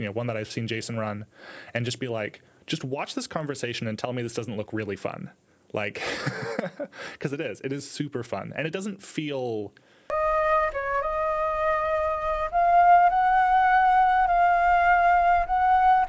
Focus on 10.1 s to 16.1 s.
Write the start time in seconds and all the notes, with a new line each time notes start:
10.10 D#5
10.73 C#5
11.01 D#5
12.51 F5
13.09 F#5
14.27 F5
15.46 F#5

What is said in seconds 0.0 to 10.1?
know one that I've seen Jason run, and just be like, just watch this conversation and tell me this doesn't look really fun, like because it is it is super fun and it doesn't feel